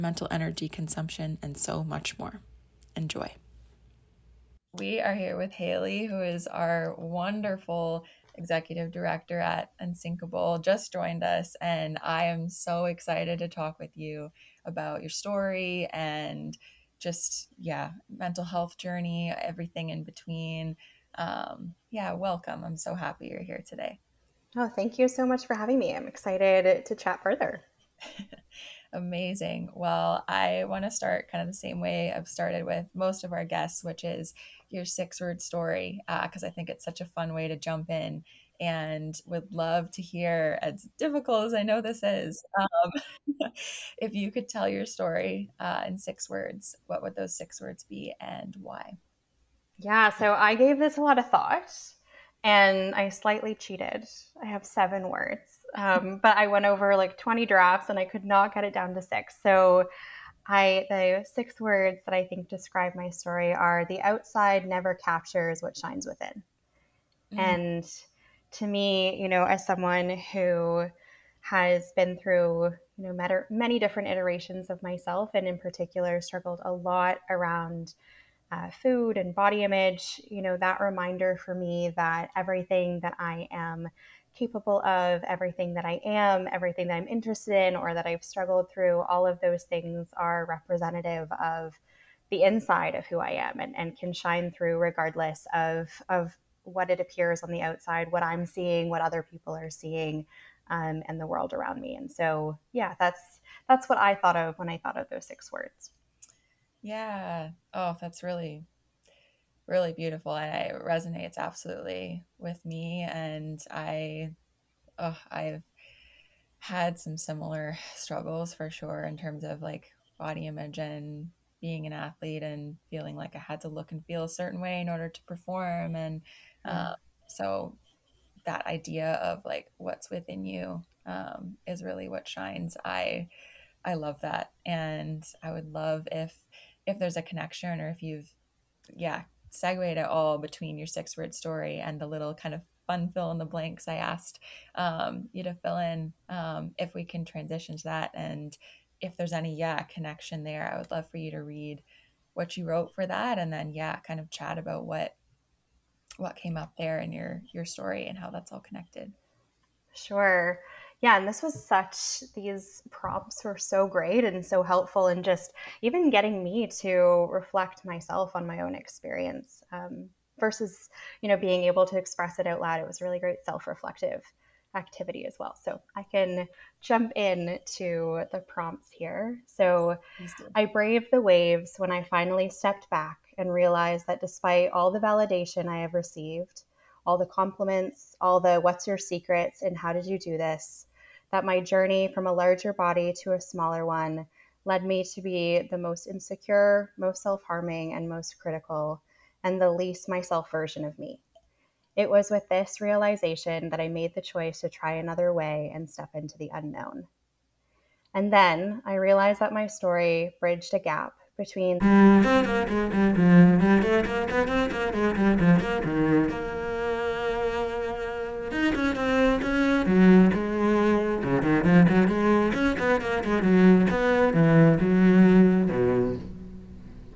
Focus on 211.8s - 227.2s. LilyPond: \new Staff \with { instrumentName = "cello" } { \time 4/4 \tempo 4 = 134 g4 c'8 ais8 gis8 g8 f4 | g8 a8 ais8 b8 c'8 ais8 gis8 g8 | f8 ais8 dis4 ais2~ | ais2. dis'8 cis'8 |
c'4 cis'4 fis4 gis4~ | gis4 cis8 dis8 f8 fis8 gis4 | cis'8 b8 ais8 gis8 fis4 b4 | e4 fis2 b,4 | }